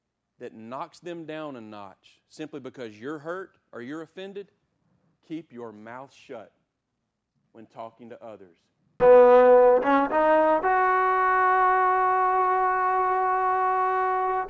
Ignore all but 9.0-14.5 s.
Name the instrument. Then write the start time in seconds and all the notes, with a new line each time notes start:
trombone
9.00 B3
9.82 C#4
10.10 D#4
10.62 F#4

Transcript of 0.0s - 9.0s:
that knocks them down a notch simply because you're hurt or you're offended, keep your mouth shut when talking to others